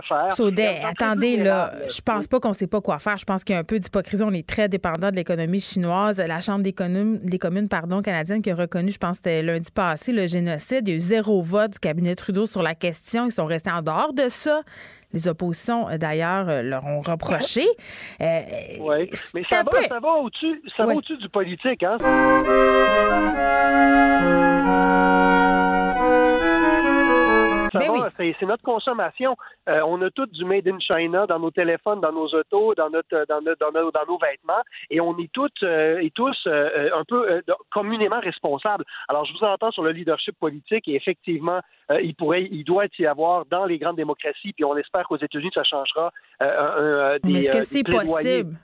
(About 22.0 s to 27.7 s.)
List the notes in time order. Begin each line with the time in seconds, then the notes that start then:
22.00 C3 D#4 G4 C5
22.42 C4 G4 C5 D#5
22.87 G#3 G#4
23.09 D#4 F5
23.24 F#5
23.32 C#4 G#4 F5
24.19 F3 G#5
24.63 F#3 A#4 F#5
25.94 B3 D#4 B4
26.38 E4 G#5
26.61 D#4
26.82 C#4 C#5
27.06 B3
27.25 A3
27.49 G#3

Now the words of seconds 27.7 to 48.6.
Ça ben va, c'est notre consommation. on a tout du made in China dans nos téléphones, dans nos autos, dans notre, dans, dans, nos, dans nos vêtements, et on est toutes et tous un peu communément responsables. Alors, je vous entends sur le leadership politique, et effectivement, il pourrait, il doit y avoir dans les grandes démocraties, puis on espère qu'aux États-Unis ça changera. Des, Mais est-ce que c'est possible?